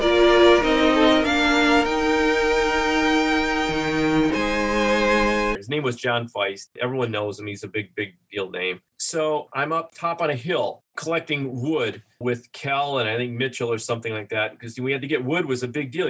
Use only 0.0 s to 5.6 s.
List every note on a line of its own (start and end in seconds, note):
0.00 0.62 A#3
0.00 0.61 F4
0.00 0.93 A#4
0.00 0.62 D5
0.61 1.23 C4
0.61 1.23 D#4
0.61 1.24 D#5
0.94 1.09 A4
1.09 4.31 A#4
1.23 1.84 A#3
1.23 1.86 D4
1.23 1.84 F5
1.84 3.68 D#4
1.84 5.55 D#4
1.84 4.32 G5
3.68 4.30 D#3
4.31 5.55 G#3
4.31 5.54 C5
4.31 5.55 G#5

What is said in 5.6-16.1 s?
His name was John Feist. Everyone knows him. He's a big, big deal name. So I'm up top on a hill collecting wood with Kel and I think Mitchell or something like that because we had to get wood was a big deal.